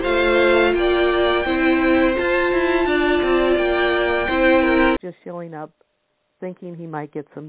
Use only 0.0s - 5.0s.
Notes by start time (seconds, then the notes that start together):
0.00 A3 F4 C5 F5
0.74 A#3 D5 G5
1.45 C4 E4 C5
2.14 F4 A5
2.52 E4
2.86 D4 D5
3.22 C4
3.56 A#3 G5
4.27 C4 E4 C5
4.62 A#4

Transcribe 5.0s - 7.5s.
just showing up thinking he might get some